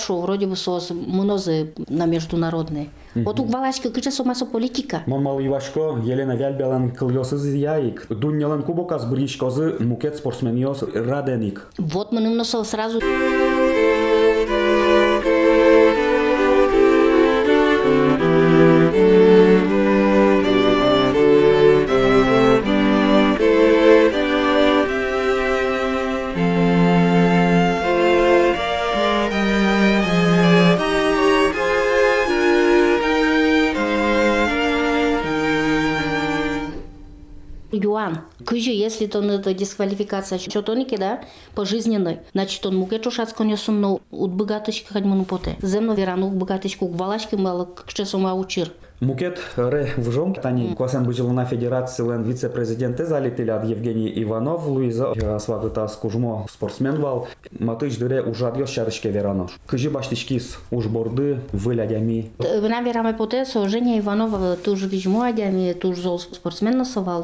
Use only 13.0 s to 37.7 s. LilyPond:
<<
  \new Staff \with { instrumentName = "violin" } { \time 4/4 \tempo 4 = 81 c''2 d''4 c''4 | b'4 a'2 g'4 | a'4 b'4 d''4 a'4 | e''4 d''4 c''4 d''4 |
e''2 f''2~ | f''2 g''4 gis''4 | ais''4 gis''2 g''4 | f''2 g''2 | }
  \new Staff \with { instrumentName = "violin" } { \time 4/4 g'4 a'4 b'4 a'4~ | a'8 g'4 fis'16 e'16 fis'4 e'4 | d'1 | c'4 d'4 a'4 g'4~ |
g'2 a'2 | c''4 d''4 dis''4. d''8 | dis''8 cis''8 c''4 ais'2 | c''4 ais'2. | }
  \new Staff \with { instrumentName = "viola" } { \time 4/4 e'2 f'4 e'4 | d'4 e'4 d'8 c'8 b4 | a4 g2 fis4 | g8 a8 b4 e'4 d'4 |
c'1 | f'4 ais'2 gis'4 | g'4 gis'4 f'4 dis'4~ | dis'4 d'4 dis'4 d'4 | }
  \new Staff \with { instrumentName = "cello" } { \time 4/4 c'4 a4 gis4 a4 | b4 c'4 d'8 d8 e4 | fis4 g4 b,8 c8 d4 | c4 g4 a4 b4 |
c'2 f2 | a4 ais8 gis8 g4 f4 | dis'4 f'4 d'4 dis'4 | gis4 ais4 dis2 | }
>>